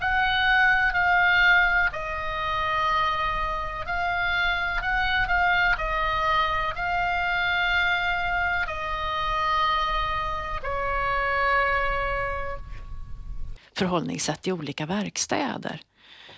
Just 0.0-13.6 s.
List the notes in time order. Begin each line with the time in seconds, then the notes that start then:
0.00 F#5
0.93 F5
1.92 D#5
3.86 F5
4.81 F#5
5.27 F5
5.78 D#5
6.75 F5
8.67 D#5
10.63 C#5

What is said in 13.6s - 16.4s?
förhållningssätt i olika verkstäder.